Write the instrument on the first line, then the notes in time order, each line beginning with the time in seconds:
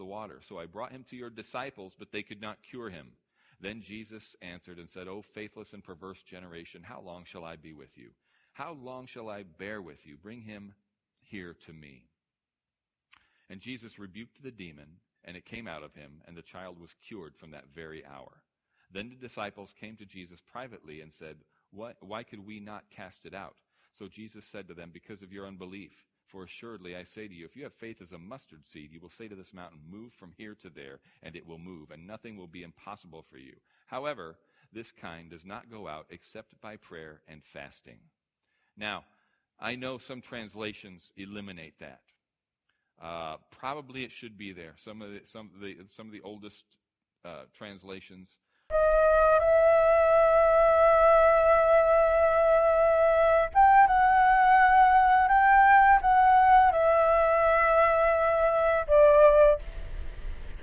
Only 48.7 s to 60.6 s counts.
flute
48.70 D#5
49.39 E5
53.54 G5
53.87 F#5
55.28 G5
56.01 F#5
56.72 E5
58.87 D5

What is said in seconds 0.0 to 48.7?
water. So I brought him to your disciples, but they could not cure him. Then Jesus answered and said, O faithless and perverse generation, how long shall I be with you? How long shall I bear with you? Bring him here to me. And Jesus rebuked the demon, and it came out of him, and the child was cured from that very hour. Then the disciples came to Jesus privately and said, Why, why could we not cast it out? So Jesus said to them, Because of your unbelief. For assuredly I say to you, if you have faith as a mustard seed, you will say to this mountain, Move from here to there, and it will move, and nothing will be impossible for you. However, this kind does not go out except by prayer and fasting. Now, I know some translations eliminate that. Uh, probably it should be there. Some of the, some of the, some of the oldest uh, translations